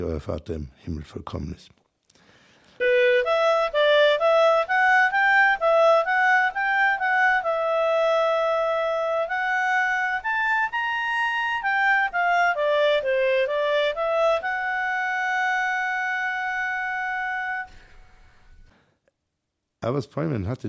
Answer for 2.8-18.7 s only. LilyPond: \new Staff \with { instrumentName = "clarinet" } { \time 4/4 \tempo 4 = 129 b'4 e''4 d''4 e''4 | fis''4 g''4 e''4 fis''4 | g''4 fis''4 e''2~ | e''2 fis''2 |
a''4 ais''2 g''4 | f''4 d''4 c''4 d''4 | e''4 fis''2.~ | fis''1 | }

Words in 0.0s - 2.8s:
euer Vater im Himmel vollkommen ist.